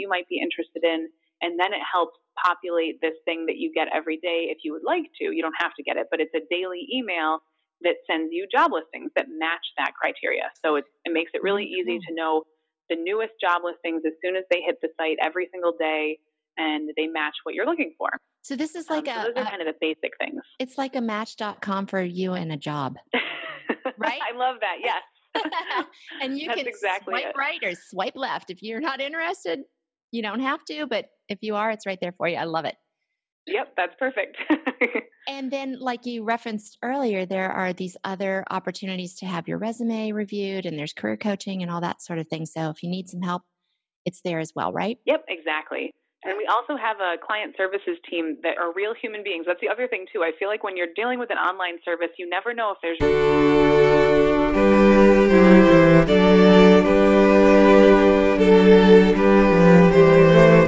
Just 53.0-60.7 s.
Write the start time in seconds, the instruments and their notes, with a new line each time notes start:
53.00 cello D3, viola D4, violin F#4 A4
54.52 cello G3, violin G4 B4
55.28 cello F#3, viola E4, violin C5
55.69 cello E3
56.06 cello F#3, viola D4, violin A4 D5
56.84 cello G3, violin G4 B4
58.36 cello F#3, violin A4
59.14 cello G3, violin G4 B4
59.50 cello F3
59.91 cello E3, viola G3, violin C5
60.30 viola A3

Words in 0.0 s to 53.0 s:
you might be interested in. And then it helps populate this thing that you get every day if you would like to. You don't have to get it, but it's a daily email that sends you job listings that match that criteria. So it, it makes it really easy to know the newest job listings as soon as they hit the site every single day and they match what you're looking for. So this is like um, a, so those are kind of the basic things. It's like a match.com for you and a job. right? I love that. Yes. and you can exactly swipe it. right or swipe left. If you're not interested, you don't have to, but if you are, it's right there for you. I love it. Yep, that's perfect. and then, like you referenced earlier, there are these other opportunities to have your resume reviewed, and there's career coaching and all that sort of thing. So, if you need some help, it's there as well, right? Yep, exactly. And we also have a client services team that are real human beings. That's the other thing too. I feel like when you're dealing with an online service, you never know if there's